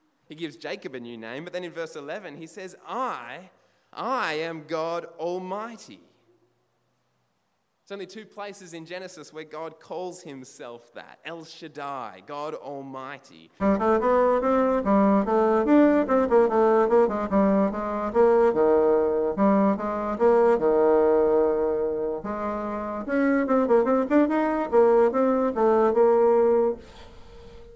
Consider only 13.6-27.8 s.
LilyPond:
\new Staff \with { instrumentName = "bassoon" } { \time 4/4 \tempo 4 = 146 g8 a8 b4 c'4 g4 | a4 d'4 c'8 ais8 a4 | ais8 gis8 g4 gis4 ais4 | dis2 g4 gis4 |
ais4 dis2.~ | dis4 gis2 cis'4 | c'8 ais8 c'8 d'8 dis'4 ais4 | c'4 a4 ais2 | }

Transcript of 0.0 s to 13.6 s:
He gives Jacob a new name, but then in verse 11 he says, I I am God Almighty. There's only two places in Genesis where God calls himself that El Shaddai, God Almighty.